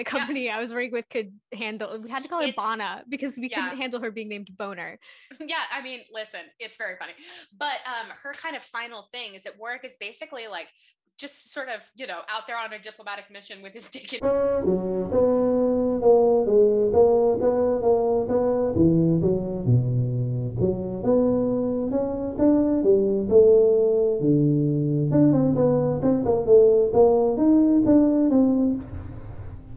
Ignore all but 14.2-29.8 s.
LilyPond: \new Staff \with { instrumentName = "tuba" } { \time 4/4 \tempo 4 = 132 cis'4 fis4 b2 | ais4 gis4 ais4 b4 | ais4 b4 e4 fis4 | b,2 fis4 b4~ |
b4 cis'4 d'4 g4 | a2 d2 | d'8 c'8 b4 c'8 ais8 a4 | ais4 dis'4 d'4 c'4 | }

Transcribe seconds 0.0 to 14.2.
the company yeah. I was working with could handle. We had to call her it's, Bona because we yeah. couldn't handle her being named Boner. Yeah, I mean, listen, it's very funny, but um, her kind of final thing is that Warwick is basically like just sort of, you know, out there on a diplomatic mission with his dick in